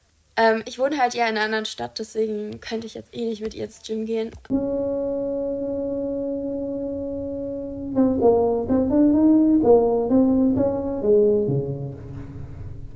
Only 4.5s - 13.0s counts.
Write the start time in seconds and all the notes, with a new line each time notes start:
4.50 C#4
7.95 C4
8.21 A#3
8.69 C4
8.90 D4
9.13 D#4
9.63 A#3
10.09 C4
10.56 C#4
11.02 G#3
11.47 C#3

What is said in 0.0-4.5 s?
Ähm, ich wohne halt ja in einer anderen Stadt, deswegen könnte ich jetzt eh nicht mit ihr ins Gym gehen.